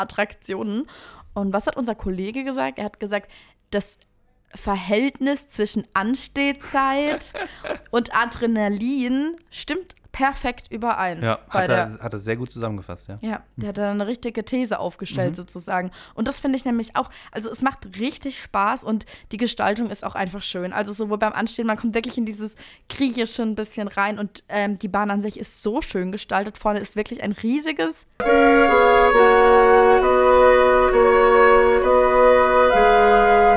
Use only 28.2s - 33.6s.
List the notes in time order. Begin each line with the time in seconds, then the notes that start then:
28.20 C#4 A#4 C#5 F5
28.68 B3 G#4
29.12 A#3 F#4 F#5
30.00 B3 B4 D#5
30.91 A#3 C#5
31.81 B3 B4 D#5
32.70 G#3 G#4 F5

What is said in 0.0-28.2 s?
Attraktionen. Und was hat unser Kollege gesagt? Er hat gesagt, das Verhältnis zwischen Anstehzeit und Adrenalin stimmt perfekt überein. Ja, hat er, hat er sehr gut zusammengefasst, ja. ja, der hat da eine richtige These aufgestellt Mhm. sozusagen. Und das finde ich nämlich auch, also es macht richtig Spaß und die Gestaltung ist auch einfach schön. Also sowohl beim Anstehen, man kommt wirklich in dieses Griechische ein bisschen rein und ähm, die Bahn an sich ist so schön gestaltet. Vorne ist wirklich ein riesiges